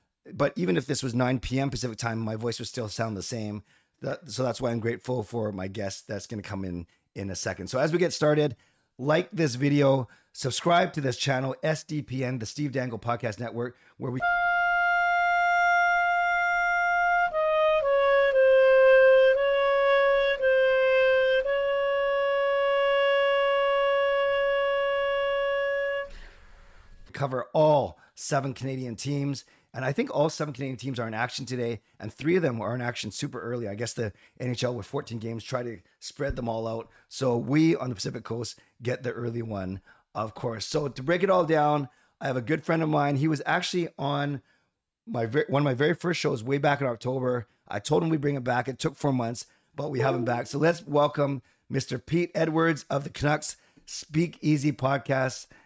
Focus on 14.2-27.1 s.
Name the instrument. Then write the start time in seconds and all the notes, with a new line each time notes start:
clarinet
14.20 F5
17.30 D#5
17.82 C#5
18.32 C5
19.34 C#5
20.38 C5
21.44 C#5